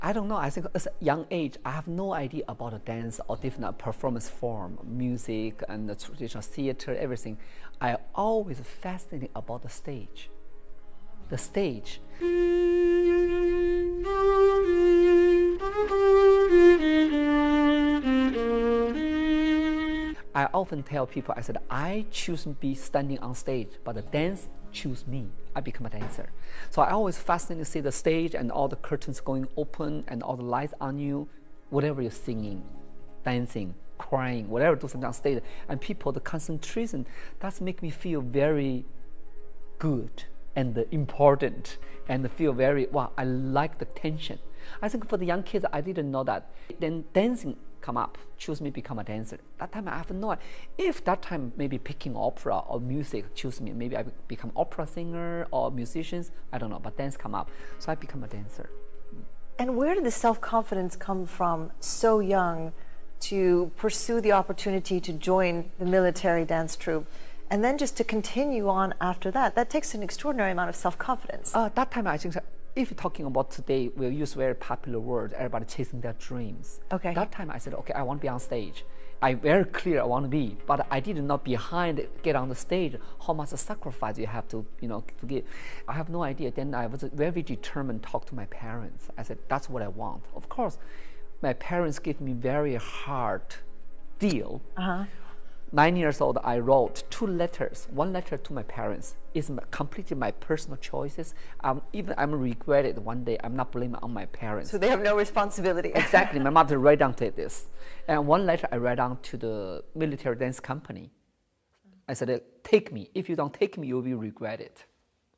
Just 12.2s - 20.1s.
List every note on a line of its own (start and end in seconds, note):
12.21 14.04 F4
14.04 14.64 G4
14.64 15.56 F4
15.60 15.72 G4
15.72 15.88 G#4
15.89 16.48 G4
16.48 16.78 F4
16.78 17.09 D#4
17.10 18.02 D4
18.02 18.33 C4
18.34 18.94 A#3
18.94 20.14 D#4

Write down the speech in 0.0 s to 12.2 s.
I don't know. I think as a young age, I have no idea about a dance or different performance form, music and the traditional theater, everything. I always fascinated about the stage. The stage.